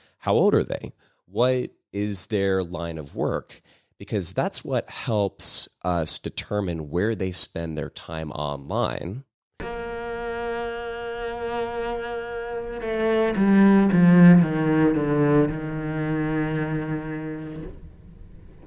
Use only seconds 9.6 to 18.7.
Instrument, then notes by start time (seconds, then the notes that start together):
cello
9.60 A#3
12.80 A3
13.35 G3
13.92 F3
14.42 D#3
14.95 D3
15.48 D#3